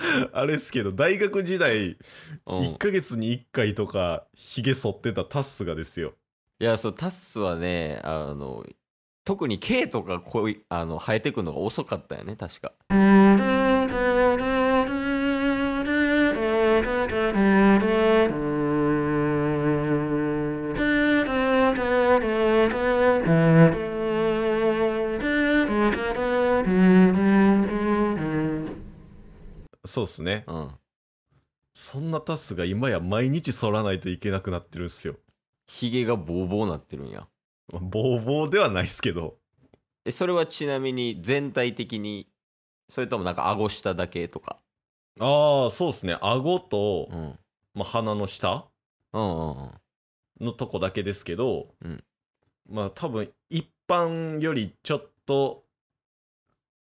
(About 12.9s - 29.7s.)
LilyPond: \new Staff \with { instrumentName = "cello" } { \time 4/4 \tempo 4 = 122 g4 c'4 b4 c'4 | cis'2 d'4 a4 | b8 a8 g4 a4 d4~ | d1 |
d'4 c'4 b4 a4 | b4 e4 a2~ | a4 d'4 gis8 ais8 b4 | fis4 g4 gis4 dis4 | }